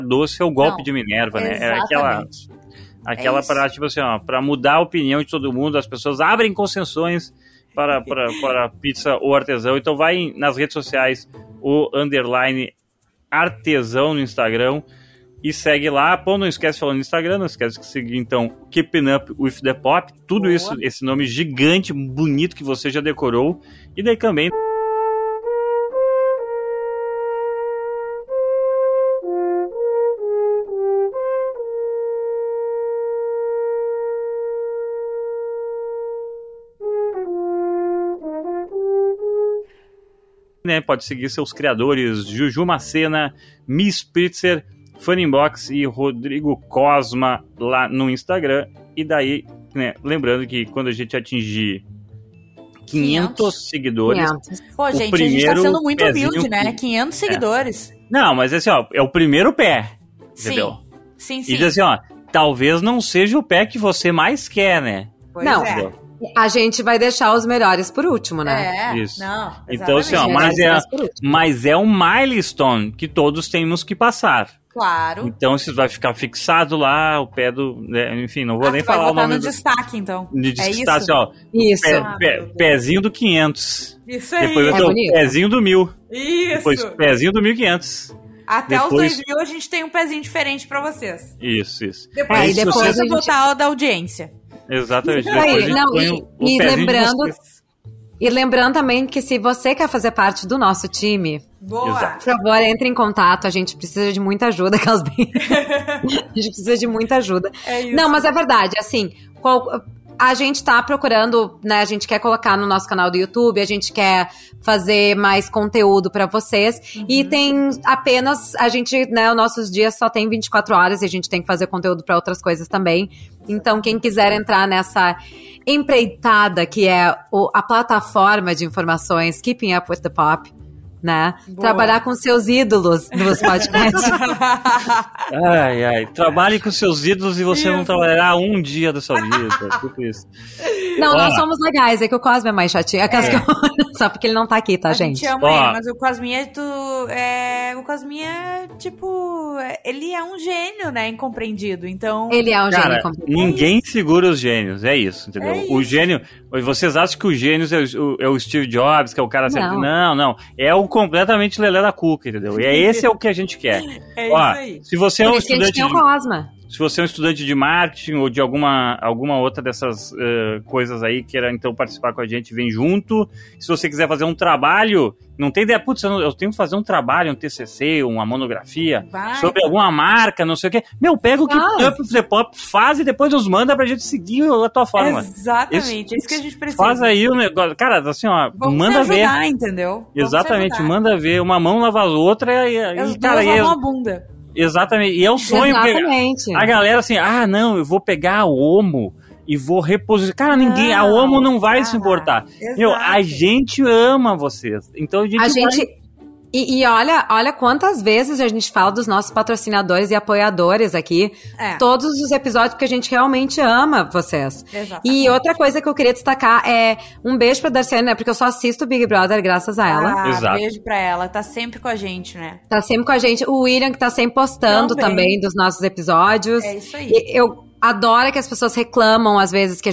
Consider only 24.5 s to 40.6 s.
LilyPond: \new Staff \with { instrumentName = "horn" } { \time 4/4 \tempo 4 = 127 a'2 ais'4 c''4 | ais'1 | c''2 f'4 ais'4 | gis'4 g'4 c''4 ais'4~ |
ais'1~ | ais'1~ | ais'2 gis'8. fis'16 f'4~ | f'4 dis'8 f'8 g'4 gis'4 | }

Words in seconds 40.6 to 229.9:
né, pode seguir seus criadores, Juju Macena, Miss Spritzer, Funnybox e Rodrigo Cosma lá no Instagram. E daí, né, lembrando que quando a gente atingir 500, 500. seguidores. 500. Pô, gente, a gente tá sendo muito humilde, né? 500 é. seguidores. É. Não, mas assim, ó, é o primeiro pé. Entendeu? Sim, sim. E diz assim, ó, talvez não seja o pé que você mais quer, né? Pois não. É. A gente vai deixar os melhores por último, né? É, Isso. Não, então, assim, ó, mas é, mas é um milestone que todos temos que passar. Claro. Então isso vai ficar fixado lá, o pé do. Né, enfim, não vou ah, nem falar o nome. no do, destaque, então. De é destaque, isso? ó. Isso. Pé, ah, pé, pezinho do 500. Isso aí. Depois vai ter é o pezinho do 1000. Isso. Depois pezinho do 1500. Até depois... os 2000 a gente tem um pezinho diferente para vocês. Isso, isso. Depois depois você a gente... botar o da audiência. Exatamente. Aí, não, e, e lembrando. E lembrando também que se você quer fazer parte do nosso time, Boa. por favor, entre em contato. A gente precisa de muita ajuda, bem... A gente precisa de muita ajuda. É isso. Não, mas é verdade, assim, qual, a gente tá procurando, né? A gente quer colocar no nosso canal do YouTube, a gente quer fazer mais conteúdo para vocês. Uhum. E tem apenas, a gente, né, os nossos dias só tem 24 horas e a gente tem que fazer conteúdo para outras coisas também. Então, quem quiser entrar nessa empreitada que é o, a plataforma de informações Keeping Up with the Pop, né? Boa. Trabalhar com seus ídolos nos podcasts. ai, ai. Trabalhe com seus ídolos e você isso. não trabalhará um dia da sua vida. Tipo isso. Não, nós somos legais. É que o Cosme é mais chatinho. É. Só porque ele não tá aqui, tá, a gente? gente ama ele, mas o Cosminha é, tu, é, o Cosminha é, tipo, ele é um gênio, né, incompreendido, então... Ele é um Cara, gênio incompreendido. Ninguém segura os gênios, é isso, entendeu? É isso. O gênio, vocês acham que o gênio é o, é o Steve Jobs, que é o cara sempre... Não, não. É o completamente lelé da cuca, entendeu? E é esse é o que a gente quer. É Ó, isso aí. Se você é um estudante... Que a gente tem o Cosma se você é um estudante de marketing ou de alguma, alguma outra dessas uh, coisas aí, queira então participar com a gente, vem junto. Se você quiser fazer um trabalho, não tem ideia, putz, eu, eu tenho que fazer um trabalho, um TCC, uma monografia Vai. sobre alguma marca, não sei o quê. Meu, pega o que Up the Pop, faz e depois nos manda pra gente seguir a tua forma. Exatamente, isso, isso que a gente precisa. Faz aí o negócio. Cara, assim, ó, Vamos manda ajudar, ver. entendeu? Vamos Exatamente, manda ver. Uma mão lava a outra e, e cara, e a bunda. Exatamente. E é um sonho. Exatamente. A galera assim, ah, não, eu vou pegar a Omo e vou reposicionar. Cara, ninguém, não, a Omo não vai ah, se importar. Exato. Meu, a gente ama vocês. Então a gente, a gente e, e, olha, olha quantas vezes a gente fala dos nossos patrocinadores e apoiadores aqui. É. Todos os episódios, porque a gente realmente ama vocês. Exatamente. E outra coisa que eu queria destacar é um beijo pra Darciane, né? Porque eu só assisto Big Brother graças a ela. Ah, Exato. beijo pra ela. Tá sempre com a gente, né? Tá sempre com a gente. O William, que tá sempre postando também, também dos nossos episódios. É isso aí. E eu adora que as pessoas reclamam às vezes que a